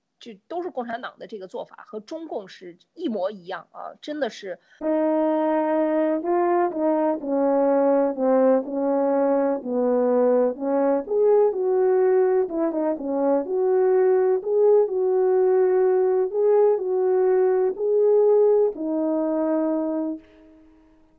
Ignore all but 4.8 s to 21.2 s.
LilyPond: \new Staff \with { instrumentName = "horn" } { \time 4/4 \tempo 4 = 125 dis'2. f'4 | dis'4 cis'2 c'4 | cis'2 b2 | cis'4 gis'4 fis'2 |
e'8 dis'8 cis'4 fis'2 | gis'4 fis'2. | gis'4 fis'2 gis'4~ | gis'4 dis'2. | }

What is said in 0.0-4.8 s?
这都是共产党的这个做法，和中共是一模一样啊，真的是。